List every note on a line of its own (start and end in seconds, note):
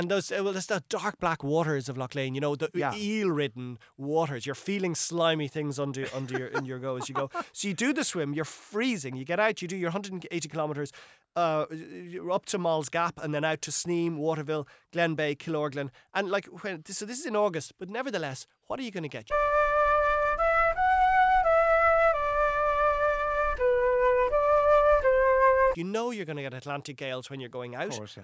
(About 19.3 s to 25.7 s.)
19.30 20.37 D5
20.37 20.73 E5
20.74 21.43 F#5
21.43 22.13 E5
22.13 23.56 D5
23.58 24.30 B4
24.30 25.01 D5
25.02 25.74 C5